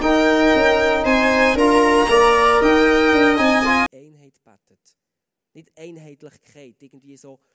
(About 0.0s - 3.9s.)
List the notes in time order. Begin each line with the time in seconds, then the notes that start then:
0.00 D#4 A#4 G5
0.55 C#4
1.04 C4 C5 G#5
1.54 D4 F4 A#4 A#5
2.07 A#3 A#4 D5
2.61 D#4 D#5 G5
3.12 D4
3.36 C4 D#4 G#5
3.65 F4